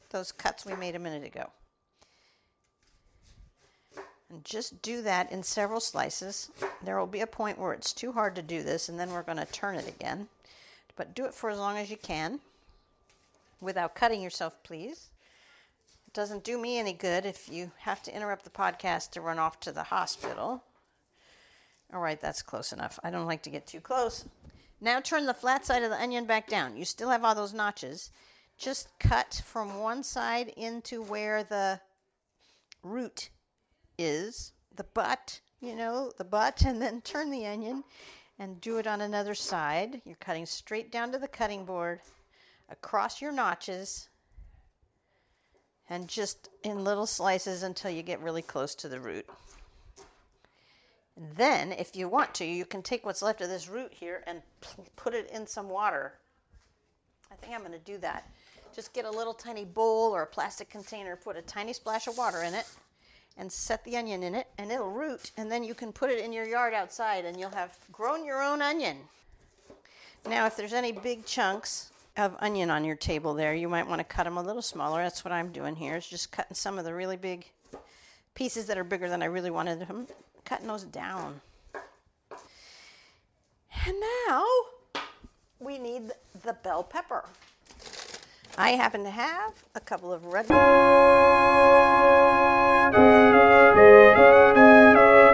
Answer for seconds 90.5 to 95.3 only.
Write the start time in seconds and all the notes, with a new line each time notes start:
90.50 C#4 F4 C#5 G#5
92.90 G#4 D#5 F#5
92.96 C4
93.32 C#4 C#5 F5
93.74 G#3 C5 D#5
94.14 C#4 C#5 F5
94.32 F#5
94.54 C4 D#5 G#5
94.92 C#4 C#5 E5